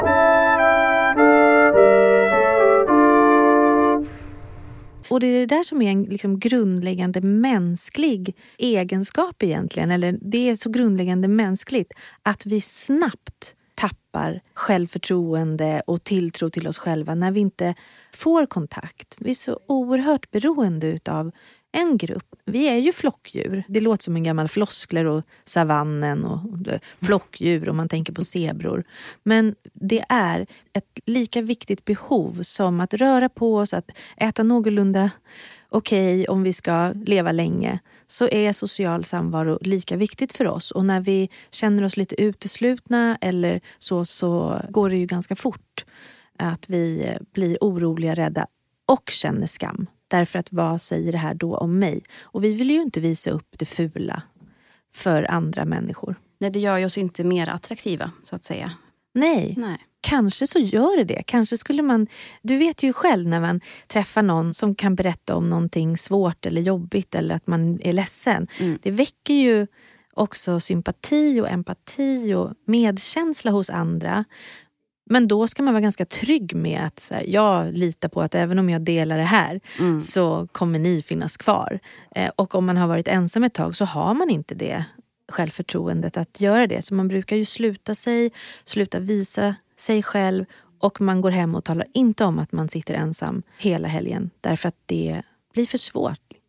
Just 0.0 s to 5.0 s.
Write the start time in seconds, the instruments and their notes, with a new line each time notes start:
0.00 tuba C#4, trombone E4, horn E5, trumpet A5
0.58 trumpet G5
1.14 tuba D4, trombone A4, horn D5, trumpet F5
1.72 tuba G3, trombone A#4, trumpet E5
2.28 tuba A3, trombone A4, horn C#5
2.58 trombone G4
2.86 tuba D4, trombone F4, horn A4, trumpet D5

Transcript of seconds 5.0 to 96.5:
Och det är det där som är en liksom grundläggande mänsklig egenskap egentligen. Eller det är så grundläggande mänskligt att vi snabbt tappar självförtroende och tilltro till oss själva när vi inte får kontakt. Vi är så oerhört beroende av en grupp. Vi är ju flockdjur. Det låter som en gammal floskler och savannen och flockdjur om man tänker på zebror. Men det är ett lika viktigt behov som att röra på oss, att äta någorlunda okej okay, om vi ska leva länge, så är social samvaro lika viktigt för oss. Och när vi känner oss lite uteslutna eller så, så går det ju ganska fort att vi blir oroliga, rädda och känner skam. Därför att vad säger det här då om mig? Och vi vill ju inte visa upp det fula för andra människor. Nej, det gör ju oss inte mer attraktiva så att säga. Nej. Nej. Kanske så gör det det. Kanske skulle man... Du vet ju själv när man träffar någon som kan berätta om någonting svårt eller jobbigt eller att man är ledsen. Mm. Det väcker ju också sympati och empati och medkänsla hos andra. Men då ska man vara ganska trygg med att så här, jag litar på att även om jag delar det här Mm. så kommer ni finnas kvar. Eh, och om man har varit ensam ett tag så har man inte det självförtroendet att göra det. Så man brukar ju sluta sig, sluta visa sig själv och man går hem och talar inte om att man sitter ensam hela helgen därför att det blir för svårt.